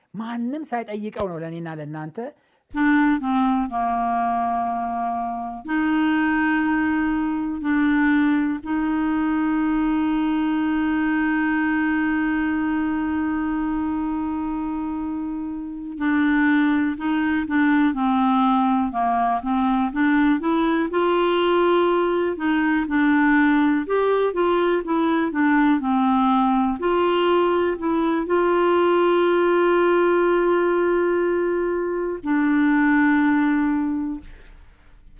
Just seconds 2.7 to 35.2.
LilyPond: \new Staff \with { instrumentName = "clarinet" } { \time 4/4 \tempo 4 = 61 d'8 c'8 ais2 dis'4~ | dis'4 d'4 dis'2~ | dis'1~ | dis'4. d'4 dis'8 d'8 c'8~ |
c'8 ais8 c'8 d'8 e'8 f'4. | dis'8 d'4 g'8 f'8 e'8 d'8 c'8~ | c'8 f'4 e'8 f'2~ | f'2 d'2 | }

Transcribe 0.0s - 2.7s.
ማንም ሳይጠይቀው ነው ለእኔና ለእናንተ